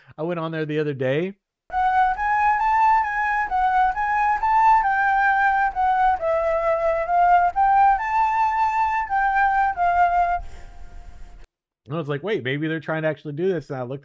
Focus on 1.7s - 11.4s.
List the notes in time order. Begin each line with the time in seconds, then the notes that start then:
1.70 F#5
2.16 G#5
2.59 A5
3.03 G#5
3.48 F#5
3.94 G#5
4.40 A5
4.82 G5
5.73 F#5
6.18 E5
7.06 F5
7.55 G5
7.98 A5
9.08 G5
9.75 F5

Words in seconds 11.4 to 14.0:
and i was like wait maybe they're trying to actually do this and i looked